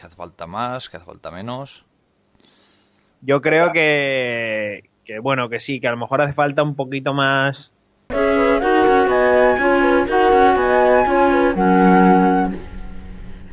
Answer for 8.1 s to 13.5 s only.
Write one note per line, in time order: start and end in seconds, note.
8.10 8.62 C#4
8.10 8.61 G#4
8.10 8.34 C#5
8.10 8.59 E5
8.35 8.60 B4
8.59 8.86 D#4
8.59 9.58 F#4
8.59 9.09 A#4
8.59 9.08 F#5
8.87 9.07 C#4
9.07 9.56 B3
9.07 9.58 D#5
9.07 10.06 G#5
9.58 10.06 C#4
9.58 10.07 F4
9.58 9.81 C#5
9.81 10.05 B4
10.05 10.32 D#4
10.05 11.05 F#4
10.05 10.54 A#4
10.05 10.56 F#5
10.32 10.56 C#4
10.56 11.04 B3
10.56 11.07 D#5
10.56 11.53 G#5
11.05 11.55 C#4
11.05 11.54 F4
11.05 11.31 C#5
11.31 11.54 B4
11.54 12.52 F#3
11.54 12.52 C#4
11.54 12.52 A#4
11.54 12.51 F#5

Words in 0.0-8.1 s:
que hace falta más? ¿Que hace falta menos? Yo creo que, que, bueno, que sí, que a lo mejor hace falta un poquito más